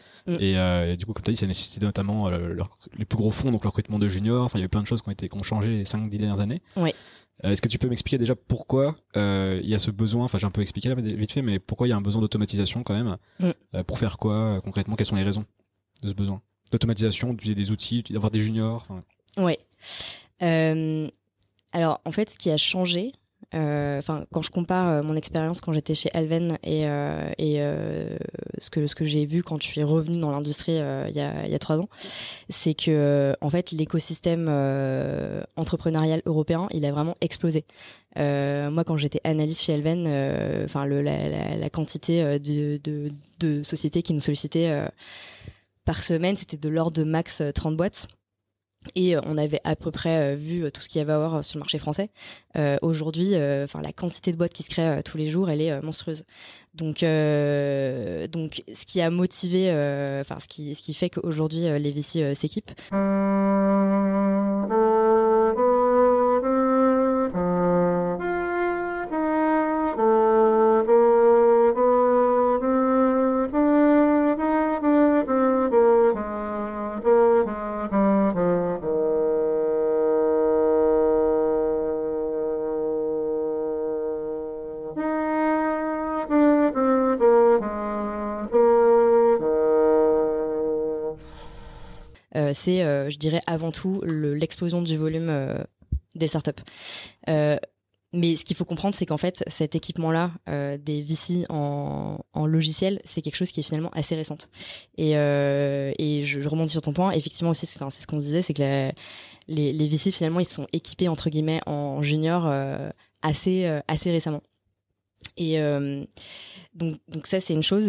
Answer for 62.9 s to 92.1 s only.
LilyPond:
\new Staff \with { instrumentName = "bassoon" } { \time 4/4 \tempo 4 = 68 g2 a4 b4 | c'4 f4 f'4 dis'4 | a4 ais4 b4 c'4 | d'4 dis'8 d'8 c'8 ais8 gis4 |
ais8 gis8 g8 f8 dis2~ | dis1~ | dis4 dis'4. d'8 c'8 ais8 | gis4 ais4 dis2 | }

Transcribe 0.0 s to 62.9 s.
Mm. Et, euh, et, du coup, comme tu as dit, ça nécessité notamment euh, les plus gros fonds, donc le recrutement de juniors. Enfin, il y a eu plein de choses qui ont été qui ont changé les 5-10 dernières années. Ouais. Est-ce que tu peux m'expliquer déjà pourquoi il y a ce besoin, enfin j'ai un peu expliqué là vite fait, mais pourquoi il y a un besoin d'automatisation quand même mm. Pour faire quoi concrètement Quelles sont les raisons de ce besoin? D'automatisation, d'utiliser des outils, d'avoir des juniors. Euh, alors, en fait, ce qui a changé, euh, enfin, quand je compare euh, mon expérience quand j'étais chez Alven et, et ce que ce que j'ai vu quand je suis revenue dans l'industrie il y a trois ans, c'est que en fait l'écosystème entrepreneurial européen il a vraiment explosé. moi, quand j'étais analyste chez Alven, enfin la, quantité de, de, de sociétés qui nous sollicitaient par semaine, c'était de l'ordre de max 30 boîtes. Et euh, on avait à peu près euh, vu euh, tout ce qu'il y avait à voir sur le marché français. Aujourd'hui, enfin la quantité de boîtes qui se créent tous les jours, elle est monstrueuse. Donc, donc, ce qui a motivé, enfin ce qui, ce qui fait qu'aujourd'hui les VC s'équipent,